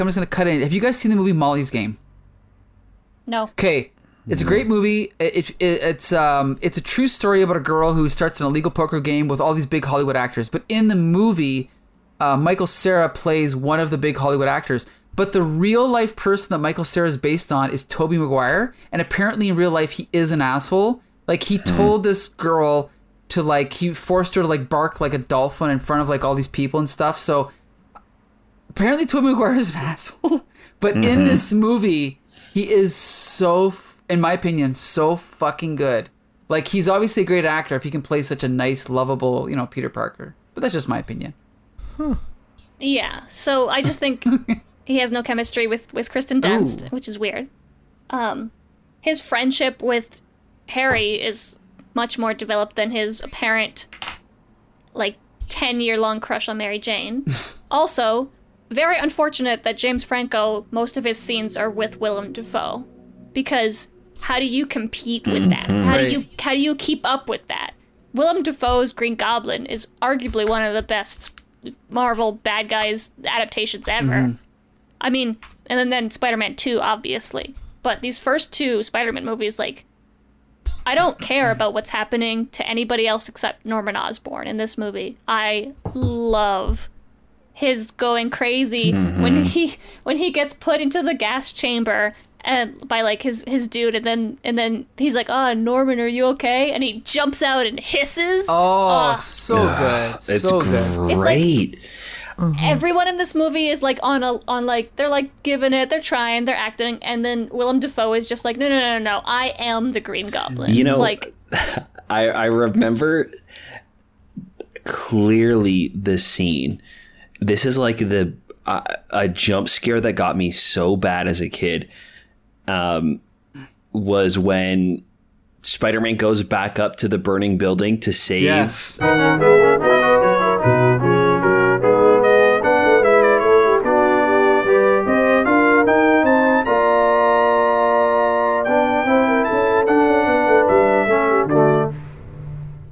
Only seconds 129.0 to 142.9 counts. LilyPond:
<<
  \new Staff \with { instrumentName = "trumpet" } { \time 4/4 \tempo 4 = 149 fis''4 e''4 dis''4 cis''4 | b'4 cis''4 ais'4 gis'4 | dis''4 fis''4 e''8 d''8 cis''4 | d''2. dis''4 |
f''4 g''4 a''4 ais''4~ | ais''1 | g''2 a''4 fis''4~ | fis''4 e''2 d''4 | }
  \new Staff \with { instrumentName = "horn" } { \time 4/4 b'8 ais'8 gis'4 fis'8 b'4 ais'8 | fis'4 gis'4 fis'4 dis'4 | gis'4 b'2 a'8 g'8 | fis'4 g'4 b'4 c''4 |
ais'2 c''4 d''4~ | d''1~ | d''4 c''8 ais'8 a'2 | b'2 a'8 g'8 fis'4 | }
  \new Staff \with { instrumentName = "trombone" } { \time 4/4 dis'8 cis'8 b8 cis'8 dis'16 e'16 fis'4 e'8 | dis'4 cis'2 b4~ | b4 d'4 e'2 | d'2 g'2 |
f'4 dis'2 f'4~ | f'1 | d'4 e'2 d'4~ | d'2 cis'4 a4 | }
  \new Staff \with { instrumentName = "tuba" } { \time 4/4 dis4 gis8 ais8 b4 fis4 | b,4 f4 fis4 gis4~ | gis4 b8 a8 gis4 a4 | b2 g4 c'4 |
d'4 dis'4 c'4 ais4~ | ais1 | b4 c'4 cis'4 d'8 cis'8 | b8 a8 g4 a4 d4 | }
>>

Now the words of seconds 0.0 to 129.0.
I'm just gonna cut in. Have you guys seen the movie Molly's Game? No. Okay, it's a great movie. It, it, it's um, it's a true story about a girl who starts an illegal poker game with all these big Hollywood actors. But in the movie, uh, Michael Cera plays one of the big Hollywood actors. But the real life person that Michael Cera is based on is Tobey Maguire, and apparently in real life he is an asshole. Like he told this girl to like he forced her to like bark like a dolphin in front of like all these people and stuff. So apparently Tobey Maguire is an asshole. But in this movie, he is so, in my opinion, so fucking good. Like he's obviously a great actor if he can play such a nice, lovable, you know, Peter Parker. But that's just my opinion. Yeah. So I just think he has no chemistry with with Kristen Dunst, Ooh. which is weird. Um, his friendship with Harry is much more developed than his apparent, like, ten year long crush on Mary Jane. also, very unfortunate that James Franco most of his scenes are with Willem Dafoe, because how do you compete with that? Mm-hmm. How do you how do you keep up with that? Willem Dafoe's Green Goblin is arguably one of the best Marvel bad guys adaptations ever. Mm-hmm. I mean, and then, then Spider Man 2, obviously. But these first two Spider Man movies, like, I don't care about what's happening to anybody else except Norman Osborn in this movie. I love his going crazy when mm-hmm. he when he gets put into the gas chamber and by like his his dude and then and then he's like oh norman are you okay and he jumps out and hisses Oh, Ah. so good. It's so good. It's like- great. everyone in this movie is like on a on like they're like giving it, they're trying, they're acting, and then Willem Dafoe is just like, no, no, no, no, no, I am the Green Goblin. You know, like I, I remember clearly the scene. This is like the uh, a jump scare that got me so bad as a kid. Um, was when Spider-Man goes back up to the burning building to save Yes.